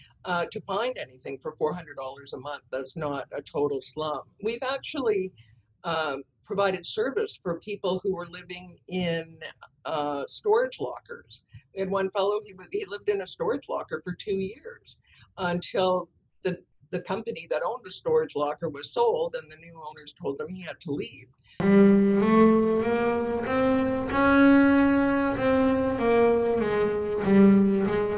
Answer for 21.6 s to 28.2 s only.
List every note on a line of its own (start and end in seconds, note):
21.60 22.21 G3
22.21 22.82 A3
22.82 23.45 A#3
23.46 24.09 C4
24.11 25.36 C#4
25.36 25.98 C4
25.98 26.60 A#3
26.60 27.23 G#3
27.24 27.86 G3
27.86 28.18 G#3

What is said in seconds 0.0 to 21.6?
Uh, to find anything for four hundred dollars a month that's not a total slum. We've actually um, provided service for people who were living in uh, storage lockers. Had one fellow, he, he lived in a storage locker for two years until the, the company that owned the storage locker was sold and the new owners told him he had to leave.